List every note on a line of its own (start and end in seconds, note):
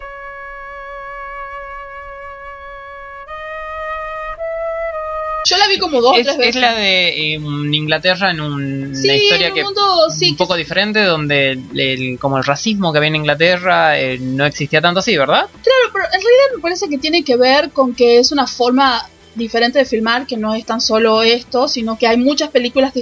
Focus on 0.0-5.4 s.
0.00 3.26 C#5
3.26 4.35 D#5
4.37 4.91 E5
4.91 5.44 D#5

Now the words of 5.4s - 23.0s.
Yo la vi como dos o Es, tres es veces. la de eh, un Inglaterra en un- sí, una historia en un que mundo, sí, un que poco diferente donde el, el- como el racismo que había en Inglaterra eh, no existía tanto así, ¿verdad? Claro, pero en realidad me parece que tiene que ver con que es una forma diferente de filmar, que no es tan solo esto, sino que hay muchas películas que